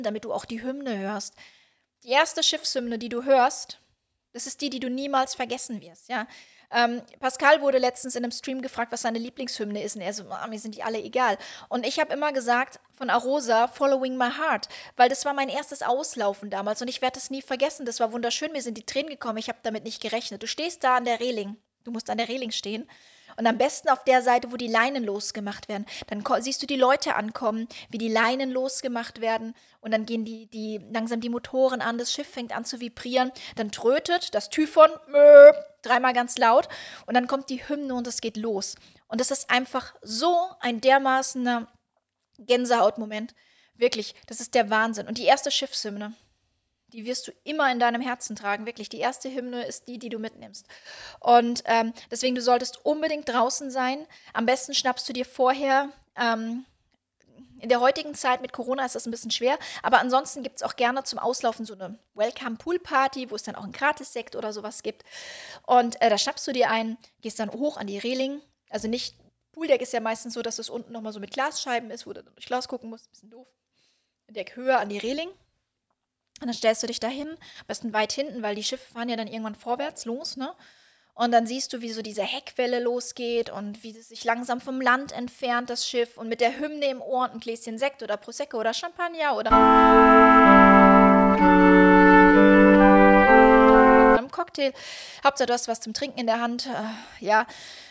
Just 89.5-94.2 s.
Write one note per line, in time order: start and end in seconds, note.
89.50 90.43 A3
89.50 91.36 C4
89.50 91.37 E4
89.50 92.30 A4
90.44 91.38 G3
91.37 92.32 F#3
91.37 93.24 D4
91.37 92.78 A4
92.32 93.25 G3
92.32 93.25 B4
92.78 93.72 G4
93.25 94.17 A3
93.25 94.17 C4
93.25 94.17 C5
93.72 94.17 F#4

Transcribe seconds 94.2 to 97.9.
einem Cocktail. Hauptsache, du hast was zum Trinken in der Hand. Äh, ja.